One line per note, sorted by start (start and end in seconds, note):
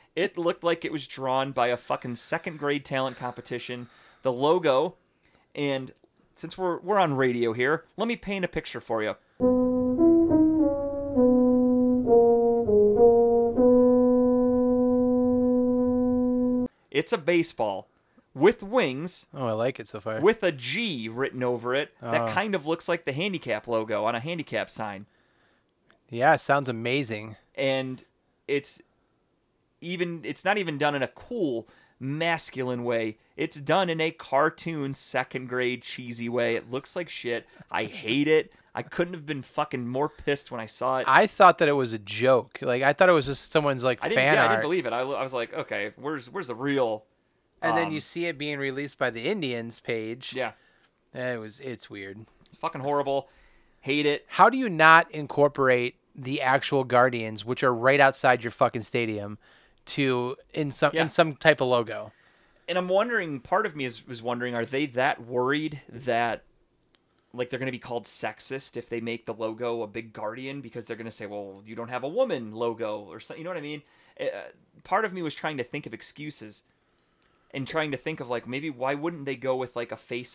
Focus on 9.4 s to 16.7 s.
9.40 9.98 B3
9.98 10.27 E4
10.30 10.59 D#4
10.59 11.15 C#4
11.15 12.04 B3
12.07 12.66 A#3
12.66 12.95 G#3
12.95 13.55 A#3
13.56 16.66 B3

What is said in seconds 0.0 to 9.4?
It looked like it was drawn by a fucking second grade talent competition. The logo, and since we're we're on radio here, let me paint a picture for you.